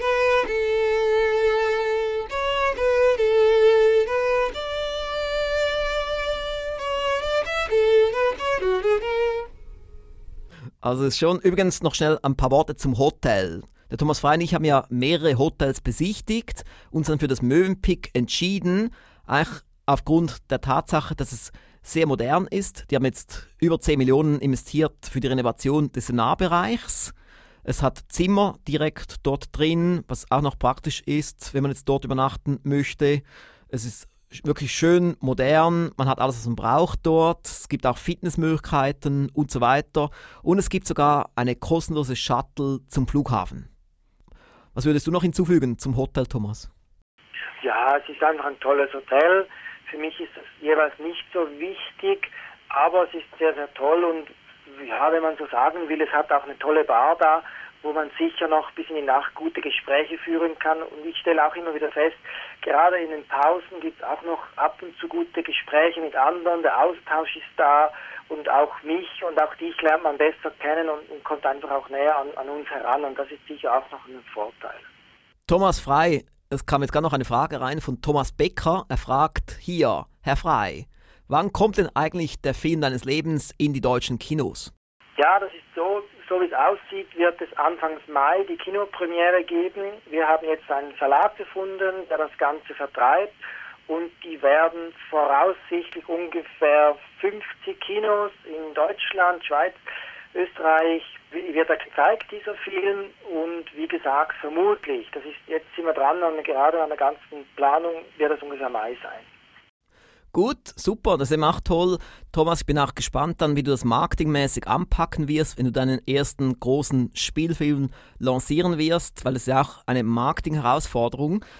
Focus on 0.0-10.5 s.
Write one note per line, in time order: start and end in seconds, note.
0.00 0.45 B4
0.46 2.27 A4
2.29 2.75 C#5
2.76 3.17 B4
3.17 4.06 A4
4.06 4.51 B4
4.53 6.78 D5
6.78 7.22 C#5
7.22 7.44 D5
7.45 7.68 E5
7.70 8.12 A4
8.12 8.35 B4
8.38 8.60 C#5
8.60 8.82 F#4
8.82 9.01 G#4
9.01 9.46 A#4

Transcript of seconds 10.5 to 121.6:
Also ist schon übrigens noch schnell ein paar Worte zum Hotel. Der Thomas Frey und ich haben ja mehrere Hotels besichtigt, uns dann für das Möwenpick entschieden, eigentlich aufgrund der Tatsache, dass es sehr modern ist. Die haben jetzt über 10 Millionen investiert für die Renovation des Seminarbereichs. Es hat Zimmer direkt dort drin, was auch noch praktisch ist, wenn man jetzt dort übernachten möchte. Es ist wirklich schön modern, man hat alles, was man braucht dort. Es gibt auch Fitnessmöglichkeiten und so weiter. Und es gibt sogar eine kostenlose Shuttle zum Flughafen. Was würdest du noch hinzufügen zum Hotel, Thomas? Ja, es ist einfach ein tolles Hotel. Für mich ist das jeweils nicht so wichtig, aber es ist sehr, sehr toll und ja, wenn man so sagen will, es hat auch eine tolle Bar da, wo man sicher noch bis in die Nacht gute Gespräche führen kann. Und ich stelle auch immer wieder fest, gerade in den Pausen gibt es auch noch ab und zu gute Gespräche mit anderen. Der Austausch ist da und auch mich und auch dich lernt man besser kennen und, und kommt einfach auch näher an, an uns heran. Und das ist sicher auch noch ein Vorteil. Thomas Frei, es kam jetzt gerade noch eine Frage rein von Thomas Becker. Er fragt hier, Herr Frei, wann kommt denn eigentlich der Film deines Lebens in die deutschen Kinos? Ja, das ist so, so wie es aussieht, wird es Anfangs Mai die Kinopremiere geben. Wir haben jetzt einen Salat gefunden, der das Ganze vertreibt und die werden voraussichtlich ungefähr 50 Kinos in Deutschland, Schweiz, Österreich wird er gezeigt, dieser Film, und wie gesagt, vermutlich, das ist, jetzt sind wir dran, an, gerade an der ganzen Planung, wird es ungefähr Mai sein. Gut, super, das ist auch toll. Thomas, ich bin auch gespannt dann, wie du das marketingmäßig anpacken wirst, wenn du deinen ersten großen Spielfilm lancieren wirst, weil das ist ja auch eine Marketing-Herausforderung.